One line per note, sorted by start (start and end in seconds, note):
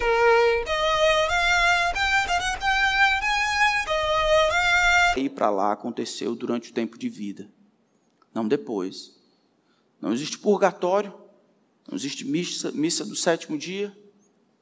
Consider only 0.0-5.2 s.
0.00 0.63 A#4
0.66 1.28 D#5
1.28 1.93 F5
1.94 2.26 G5
2.27 2.39 F5
2.39 2.55 F#5
2.60 3.21 G5
3.21 3.85 G#5
3.87 4.50 D#5
4.50 5.14 F5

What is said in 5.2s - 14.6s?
ir para lá aconteceu durante o tempo de vida, não depois. Não existe purgatório, não existe missa, missa do sétimo dia.